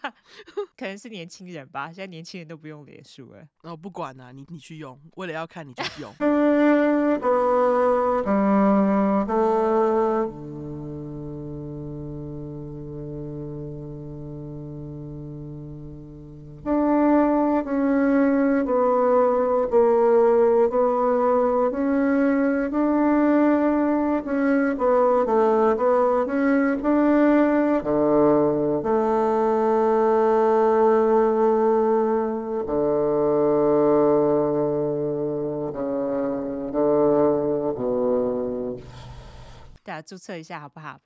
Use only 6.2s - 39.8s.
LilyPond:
\new Staff \with { instrumentName = "bassoon" } { \time 4/4 \tempo 4 = 59 d'4 b4 g4 a4 | d1~ | d2~ d16 d'4 cis'8.~ | cis'16 b4 ais4 b4 cis'8.~ |
cis'16 d'4. cis'8 b8 a8 b8 cis'16~ | cis'16 d'4 d4 a4.~ a16~ | a2 d2~ | d4 cis4 d4 b,4 | }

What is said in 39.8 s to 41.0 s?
对啊，注册一下好不好？